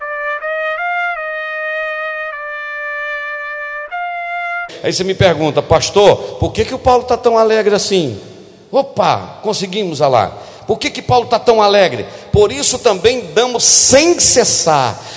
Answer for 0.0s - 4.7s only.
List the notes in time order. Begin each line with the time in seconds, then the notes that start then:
0.00 D5
0.40 D#5
0.77 F5
1.15 D#5
2.31 D5
3.90 F5